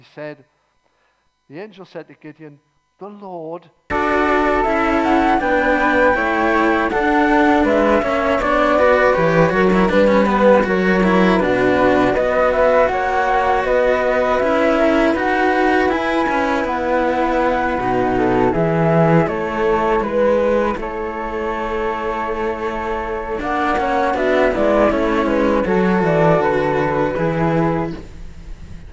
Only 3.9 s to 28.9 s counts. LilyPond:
<<
  \new Staff \with { instrumentName = "flute" } { \time 4/4 \tempo 4 = 80 d''4 e''8 fis''8 g''2 | fis''4 e''4 d''4 cis''4 | b'4 cis''4 b'4 dis''8 e''8 | fis''4 dis''4 e''4 fis''4 |
gis''4 fis''2~ fis''8 e''8~ | e''8 cis''4 b'4 cis''4.~ | cis''2 fis''4 e''8 d''8 | cis''8 b'8 cis''8 d''8 b'2 | }
  \new Staff \with { instrumentName = "flute" } { \time 4/4 a'2 b'4 cis''4 | a'4 b'8 cis''4 b'4 ais'8 | b'4 ais'4 fis'4 b'4 | cis''4 b'4. ais'8 b'4~ |
b'2. a'8 gis'8~ | gis'8 a'4 b'4 a'4.~ | a'2 d''8 cis''8 fis'8 e'8~ | e'4 a'2 gis'4 | }
  \new Staff \with { instrumentName = "cello" } { \time 4/4 fis'4 e'4 d'4 e'4 | d'4. cis'8 d'8 fis'8 g'8 fis'16 e'16 | d'16 cis'16 b8 fis'8 e'8 d'4 fis'4~ | fis'2 e'4 fis'4 |
e'2~ e'8 dis'4 e'8~ | e'1~ | e'2 d'8 cis'8 d'8 b8 | cis'4 fis'2 e'4 | }
  \new Staff \with { instrumentName = "cello" } { \time 4/4 d'4 cis'4 b4 a4 | d'4 gis8 ais8 b4 e8 fis8 | g4 fis4 b,4 b4 | ais4 b4 cis'4 dis'4 |
e'8 cis'8 b4. b,4 e8~ | e8 a4 gis4 a4.~ | a2 ais4 b8 gis8 | a8 gis8 fis8 e8 d4 e4 | }
>>